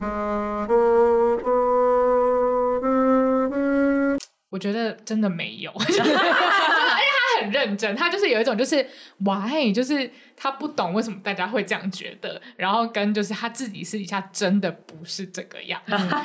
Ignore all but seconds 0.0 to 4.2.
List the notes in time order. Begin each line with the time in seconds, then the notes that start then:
0.00 G#3
0.67 A#3
1.43 B3
2.81 C4
3.49 C#4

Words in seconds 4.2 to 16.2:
我觉得真的没有，很认真，他就是有一种就是 why，就是他不懂为什么大家会这样觉得，然后跟就是他自己私底下真的不是这个样子，嗯、